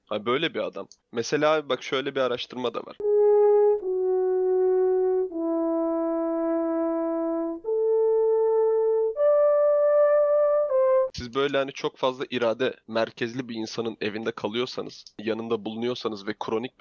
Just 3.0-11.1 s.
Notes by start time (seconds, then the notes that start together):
3.00 G#4
3.81 F#4
5.30 E4
7.64 A4
9.15 D5
10.69 C5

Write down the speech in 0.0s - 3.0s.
Ha böyle bir adam. Mesela abi bak şöyle bir araştırma da var.